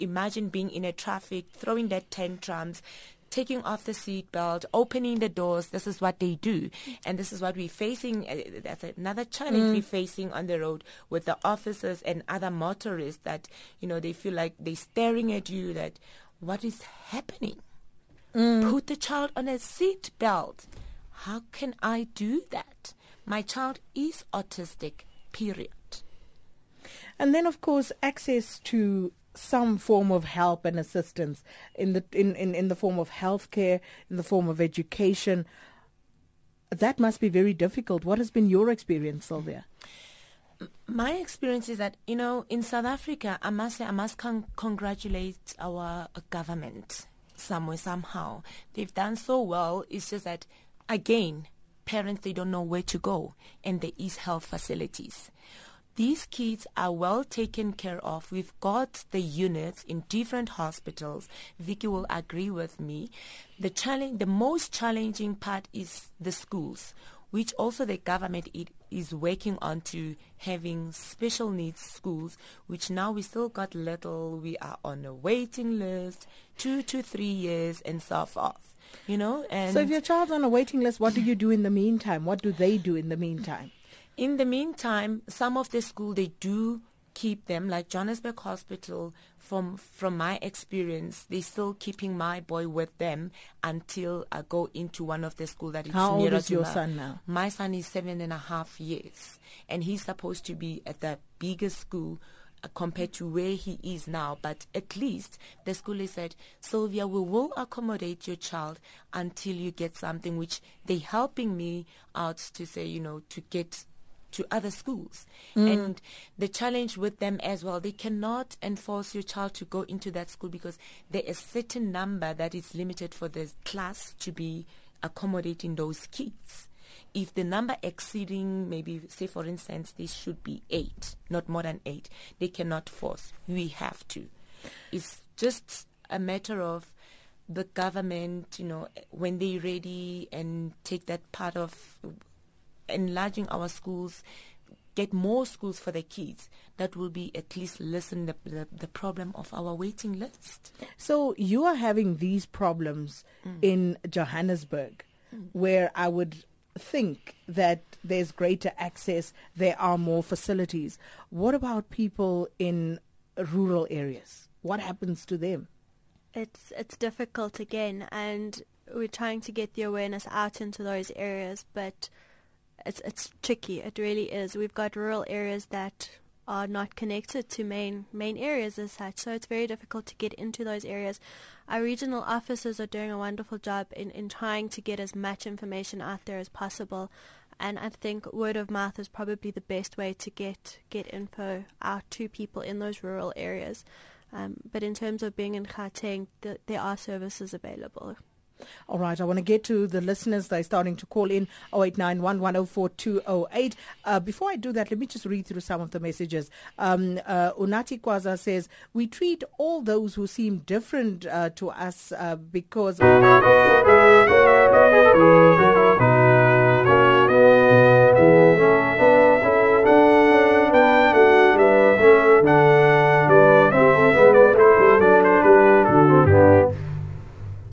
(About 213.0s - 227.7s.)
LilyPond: <<
  \new Staff \with { instrumentName = "trumpet" } { \time 4/4 \tempo 4 = 140 b'8 cis''8 dis''4 e''4 fis''8 e''8 | dis''4 cis''2 b'4~ | b'4 cis''4 dis''2 | e''1 |
fis''2 g''4 fis''4 | e''2 fis''2 | d''4 e''4. d''8 c''4 | d''8 c''8 b'4 a'4 g'4 | }
  \new Staff \with { instrumentName = "horn" } { \time 4/4 fis'4 b'2 cis''4~ | cis''8 b'4. ais'4 fis'4~ | fis'1 | gis'4 a'4 b'4 a'4~ |
a'2 b'4 fis'4 | b'4 a'2. | b'4 g'8 a'8 b'4 a'4~ | a'4 g'4 fis'4 d'4 | }
  \new Staff \with { instrumentName = "trombone" } { \time 4/4 dis'8 e'8 fis'4 gis'4 fis'4~ | fis'8 gis'16 a'16 gis'4 fis'8 e'8 dis'4~ | dis'4 cis'4 b2~ | b4 cis'4 d'4 e'4 |
d'1~ | d'4 cis'4 d'2~ | d'4 c'4 b4 e'4 | d'2~ d'8 c'8 b4 | }
  \new Staff \with { instrumentName = "tuba" } { \time 4/4 b,4 b8 ais8 gis4 ais4 | b4 e4 fis4 b,4~ | b,4 ais4 b4 b,4 | e4 a4 b4 cis'4 |
d'4 cis'4 b4 a4 | g4 a4 d2 | g4 c'4 gis4 a8 g8 | fis4 g4 d4 g,4 | }
>>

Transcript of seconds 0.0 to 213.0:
imagine being in a traffic, throwing that tantrums, taking off the seatbelt, opening the doors. This is what they do. And this is what we're facing. Uh, that's another challenge mm. we're facing on the road with the officers and other motorists that, you know, they feel like they're staring at you that what is happening? Mm. Put the child on a seatbelt. How can I do that? My child is autistic, period. And then, of course, access to some form of help and assistance in the in, in, in the form of healthcare, in the form of education. That must be very difficult. What has been your experience, Sylvia? My experience is that you know in South Africa, I must say I must con- congratulate our government somewhere somehow. They've done so well. It's just that again, parents they don't know where to go, and there is health facilities. These kids are well taken care of. We've got the units in different hospitals. Vicky will agree with me. The challenge, the most challenging part is the schools, which also the government is working on to having special needs schools, which now we still got little. We are on a waiting list, two to three years and so forth. You know, and so if your child's on a waiting list, what do you do in the meantime? What do they do in the meantime? In the meantime, some of the school they do keep them like Johannesburg Hospital from from my experience they're still keeping my boy with them until I go into one of the school that is How old is your son now? My son is seven and a half years and he's supposed to be at the biggest school uh, compared to where he is now. But at least the school has said, Sylvia, we will accommodate your child until you get something which they're helping me out to say, you know, to get to other schools. Mm. And the challenge with them as well, they cannot enforce your child to go into that school because there is a certain number that is limited for the class to be accommodating those kids if the number exceeding maybe say for instance this should be eight not more than eight they cannot force we have to it's just a matter of the government you know when they're ready and take that part of enlarging our schools get more schools for the kids that will be at least lessen the, the, the, problem of our waiting list. So you are having these problems mm. in Johannesburg mm. where I would think that there's greater access, there are more facilities. What about people in rural areas? What happens to them? It's it's difficult again and we're trying to get the awareness out into those areas but it's it's tricky. It really is. We've got rural areas that are not connected to main main areas as such, so it's very difficult to get into those areas. Our regional officers are doing a wonderful job in, in trying to get as much information out there as possible. And I think word of mouth is probably the best way to get get info out to people in those rural areas. Um, but in terms of being in Gauteng, th- there are services available. All right, I want to get to the listeners. They're starting to call in 0891104208. Uh, before I do that, let me just read through some of the messages. Um, uh, Unati Kwaza says, We treat all those who seem different uh, to us uh, because